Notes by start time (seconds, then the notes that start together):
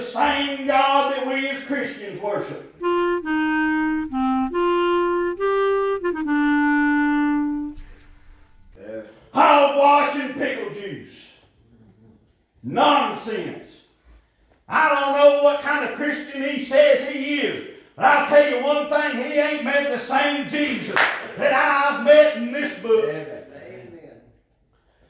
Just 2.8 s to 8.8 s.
2.80 F4
3.21 D#4
4.08 C4
4.50 F4
5.37 G4
6.01 F4
6.12 D#4
6.24 D4